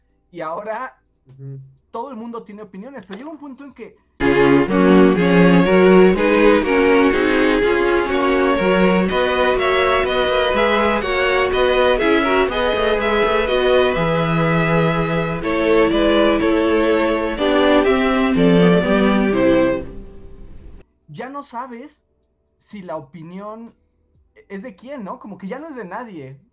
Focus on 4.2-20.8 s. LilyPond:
<<
  \new Staff \with { instrumentName = "violin" } { \time 4/4 \tempo 4 = 123 gis'4 fis'4 cis''2 | b'4 ais'4 gis'2 | cis''2 dis''4 e''4 | dis''4 e''4 fis''4 dis''4 |
e''4 dis''4 e''4 dis''4 | e''2. cis''4 | d''4 cis''2 d''4 | e''4 d''2 c''4 | }
  \new Staff \with { instrumentName = "violin" } { \time 4/4 f'4 cis'4 gis'4 ais'4 | gis'4 fis'2 f'4 | fis'4 ais'4 b'4 cis''4 | b'2 cis''4 b'4 |
gis'8 ais'8 b'2.~ | b'2. a'4 | b'4 a'2 g'4~ | g'4 a'4 g'2 | }
  \new Staff \with { instrumentName = "viola" } { \time 4/4 cis'4 ais4 cis'4 fis'4 | dis'4 cis'4 dis'4 cis'4~ | cis'4 fis'2.~ | fis'4 gis'4 fis'2 |
e'8 fis'8 gis'2 fis'4 | gis'2. e'4~ | e'2. d'4 | c'4. b16 a16 b4 e'4 | }
  \new Staff \with { instrumentName = "cello" } { \time 4/4 cis4 fis4 f4 fis4 | gis4 ais4 c'4 cis'4 | ais4 fis4 b4 ais4 | b8 ais8 gis4 ais4 b4 |
cis'4 b8 a8 gis8 a8 b4 | e2. a4 | gis4 a2 b4 | c'4 f4 g4 c4 | }
>>